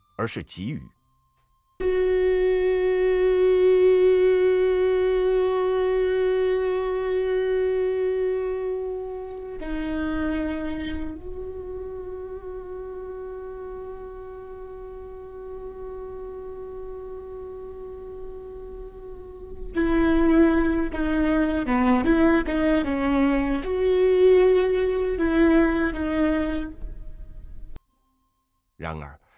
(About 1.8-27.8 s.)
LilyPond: \new Staff \with { instrumentName = "viola" } { \time 4/4 \tempo 4 = 77 fis'1~ | fis'1~ | fis'2 dis'2 | fis'1~ |
fis'1~ | fis'2. e'4~ | e'8 dis'4 b8 e'8 dis'8 cis'4 | fis'2 e'4 dis'4 | }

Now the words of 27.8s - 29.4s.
然而，